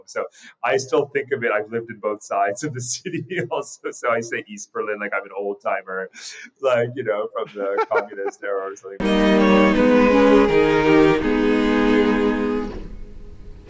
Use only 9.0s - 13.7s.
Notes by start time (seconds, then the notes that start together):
9.00 G3 A#3 D#4 D#5
9.39 C#5
9.74 G#3 B3 B4
10.10 C#4 G#4
10.47 D#3 D#4 A#4
10.85 G4
11.20 G#3 B3 D#4 G#4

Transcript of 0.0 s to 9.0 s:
So I still think of it. I've lived in both sides of the city also. So I say East Berlin like I'm an old timer, like you know, from the communist era or something.